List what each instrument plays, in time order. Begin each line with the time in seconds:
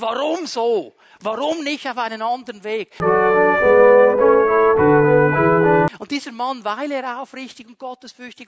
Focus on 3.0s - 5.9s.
3.00 tuba F#3, trombone F#4, horn A4, trumpet D5
3.33 trombone D4
3.60 tuba G#3, trombone B3, horn B4
4.18 tuba A3, trombone C#4, trumpet C#5
4.46 trombone E4, horn A4
4.76 tuba D3, trombone F#4, trumpet B4
5.03 trombone B3
5.33 tuba E3, trombone E4, horn G#4
5.63 trombone D4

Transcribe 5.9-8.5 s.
Und dieser Mann, weil er aufrichtig und gottesfürchtig